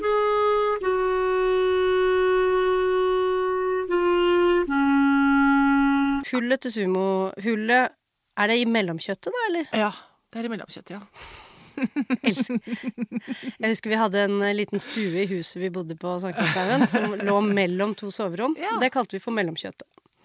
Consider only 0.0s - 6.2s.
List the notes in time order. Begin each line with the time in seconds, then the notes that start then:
0.00 G#4
0.81 F#4
3.87 F4
4.66 C#4